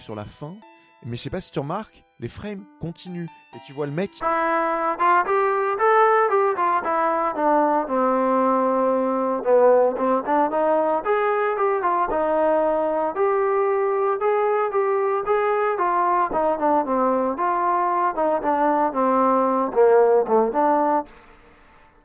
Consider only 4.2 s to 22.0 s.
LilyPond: \new Staff \with { instrumentName = "trombone" } { \time 4/4 \tempo 4 = 114 e'4. f'8 g'4 a'4 | g'8 f'8 e'4 d'4 c'4~ | c'2 b4 c'8 d'8 | dis'4 gis'4 g'8 f'8 dis'4~ |
dis'4 g'2 gis'4 | g'4 gis'4 f'4 dis'8 d'8 | c'4 f'4. dis'8 d'4 | c'4. ais4 a8 d'4 | }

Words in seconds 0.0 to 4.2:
sur la fin. Mais je sais pas si tu remarques, les frames continuent et tu vois le mec